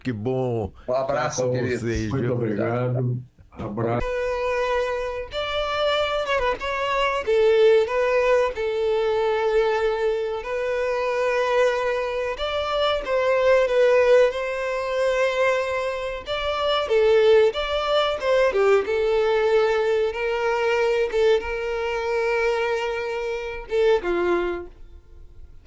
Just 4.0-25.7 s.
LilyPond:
\new Staff \with { instrumentName = "violin" } { \time 4/4 \tempo 4 = 93 b'2 d''4. cis''16 b'16 | cis''4 a'4 b'4 a'4~ | a'2 b'2~ | b'4 d''4 c''4 b'4 |
c''2. d''4 | a'4 d''4 c''8 g'8 a'4~ | a'4 ais'4. a'8 ais'4~ | ais'2~ ais'8 a'8 f'4 | }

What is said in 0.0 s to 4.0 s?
Que bom. Um abraço, com querido. vocês, Muito viu? obrigado. Abraço.